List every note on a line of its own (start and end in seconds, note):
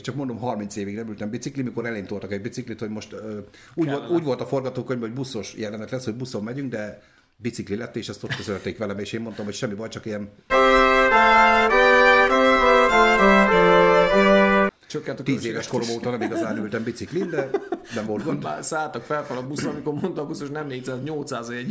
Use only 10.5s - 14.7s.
10.50 11.10 C4
10.50 11.10 G4
10.50 11.68 C5
10.50 11.10 E5
11.10 11.70 A3
11.10 11.70 A4
11.10 11.69 F5
11.68 12.28 B3
11.68 12.90 G4
11.68 12.28 D5
11.68 12.29 G5
12.28 12.58 C4
12.28 14.09 C5
12.28 12.88 E5
12.58 12.88 B3
12.88 13.18 A3
12.88 13.18 F4
12.88 13.17 F5
13.17 13.48 G3
13.17 13.47 G4
13.17 13.47 E5
13.47 14.11 F3
13.47 14.07 A4
13.47 14.69 D5
14.09 14.69 G3
14.09 14.69 G4
14.09 14.69 B4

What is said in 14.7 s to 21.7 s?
Csökkent a 10 éves korom óta nem igazán ültem biciklin, de nem volt gond. Már szálltak felfel a buszon, amikor mondta a buszos nem 400, 800 egy.